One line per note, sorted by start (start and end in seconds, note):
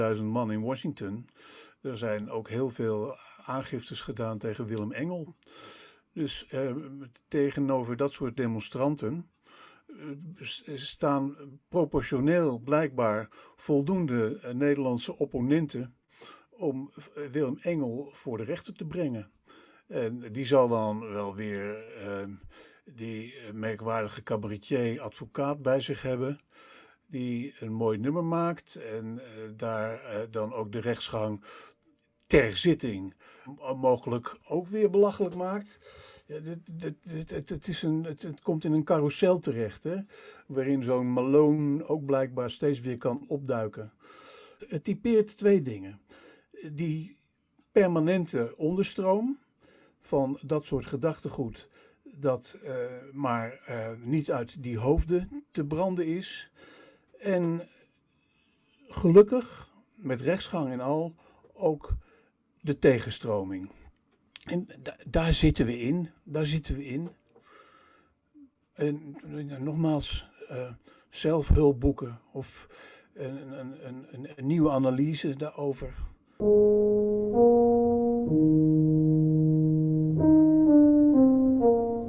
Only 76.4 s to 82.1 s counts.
76.40 77.33 G#3
77.33 78.26 A#3
78.26 80.17 D#3
80.18 80.66 D#4
80.66 81.13 D4
81.13 81.60 C4
81.60 82.08 A#3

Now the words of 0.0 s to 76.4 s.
40.000 man in Washington. Er zijn ook heel veel aangiftes gedaan tegen Willem Engel. Dus uh, tegenover dat soort demonstranten eh, staan proportioneel blijkbaar voldoende eh, Nederlandse opponenten om eh, Willem Engel voor de rechter te brengen. En die zal dan wel weer uh, die merkwaardige cabaretier advocaat bij zich hebben. Die een mooi nummer maakt en uh, daar uh, dan ook de rechtsgang ter zitting mogelijk ook weer belachelijk maakt. Ja, dit, dit, dit, het, is een, het, komt in een carousel terecht, hè, waarin zo'n Malone ook blijkbaar steeds weer kan opduiken. Het typeert twee dingen. Die permanente onderstroom van dat soort gedachtegoed, dat uh, maar uh, niet uit die hoofden te branden is. En gelukkig, met rechtsgang en al, ook de tegenstroming. En daar zitten we in, daar zitten we in. En nogmaals, uh, zelfhulpboeken of een, een, een, een, nieuwe analyse daarover